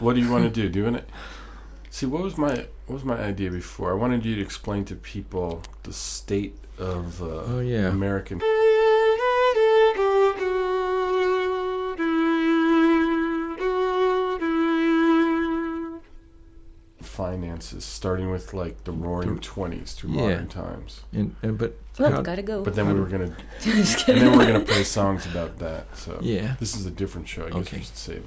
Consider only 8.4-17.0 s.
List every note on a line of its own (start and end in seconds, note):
8.40 9.18 A4
9.18 9.54 B4
9.54 9.94 A4
9.96 10.36 G4
10.39 11.97 F#4
11.97 13.57 E4
13.59 14.39 F#4
14.39 15.99 E4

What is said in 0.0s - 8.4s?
what do you want to do? Do you want to see what was my what was my idea before? I wanted you to explain to people the state of uh, Oh, yeah. American